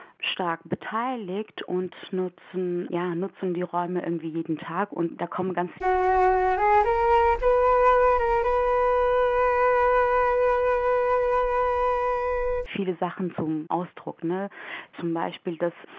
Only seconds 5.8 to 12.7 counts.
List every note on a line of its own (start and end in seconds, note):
5.80 6.57 F#4
6.57 6.83 G#4
6.84 7.37 A#4
7.41 8.19 B4
8.19 8.43 A#4
8.43 12.64 B4